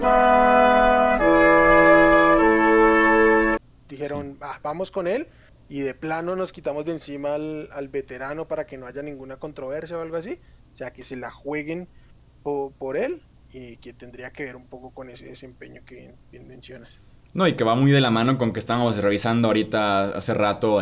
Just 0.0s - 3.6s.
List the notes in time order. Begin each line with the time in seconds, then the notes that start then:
0.00 G#3 B3 B4 E5
1.18 E3 E4 G#4 D5
2.37 A3 A4 C#5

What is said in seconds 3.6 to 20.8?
dijeron, ah, vamos con él, y de plano nos quitamos de encima al, veterano para que no haya ninguna controversia o algo así. O sea, que se la jueguen por, él y que tendría que ver un poco con ese desempeño que bien, mencionas. No, y que va muy de la mano con que estábamos revisando ahorita hace rato